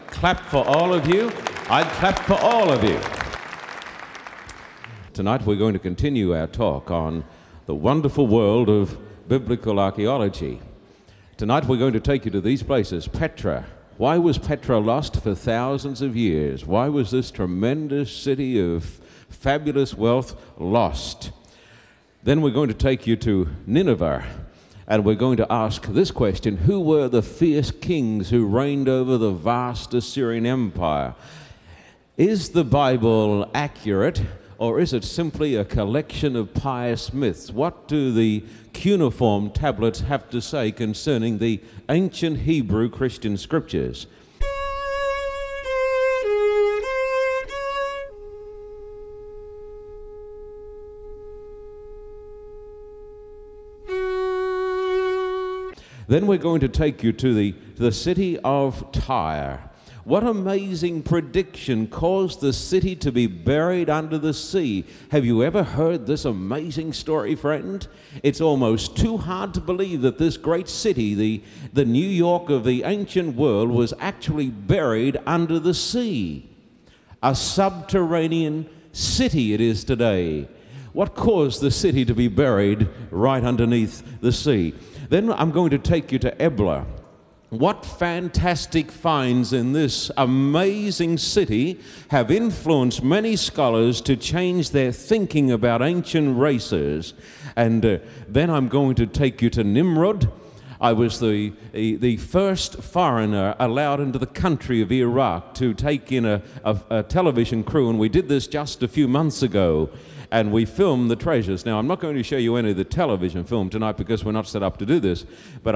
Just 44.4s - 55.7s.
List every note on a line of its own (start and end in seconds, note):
44.41 45.64 C#5
45.64 46.23 C5
46.23 46.82 G#4
46.82 47.44 C5
47.49 48.09 C#5
48.09 53.88 G#4
53.88 55.72 F#4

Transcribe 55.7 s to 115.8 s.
Then we're going to take you to the, the city of Tyre. What amazing prediction caused the city to be buried under the sea? Have you ever heard this amazing story, friend? It's almost too hard to believe that this great city, the, the New York of the ancient world, was actually buried under the sea. A subterranean city it is today. What caused the city to be buried right underneath the sea? Then I'm going to take you to Ebla. What fantastic finds in this amazing city have influenced many scholars to change their thinking about ancient races. And uh, then I'm going to take you to Nimrud. I was the, the, the, first foreigner allowed into the country of Iraq to take in a, a, a television crew, and we did this just a few months ago and we film the treasures. Now, I'm not going to show you any of the television film tonight because we're not set up to do this, but